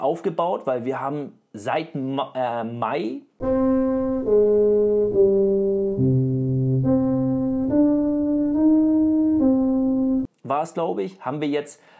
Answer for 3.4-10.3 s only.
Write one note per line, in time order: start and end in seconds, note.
3.41 4.25 C4
4.25 5.10 G#3
5.13 5.97 G3
5.97 6.83 C3
6.83 7.69 C4
7.69 8.54 D4
8.54 9.39 D#4
9.39 10.25 C4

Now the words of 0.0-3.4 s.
aufgebaut, weil wir haben seit Ma äh, Mai,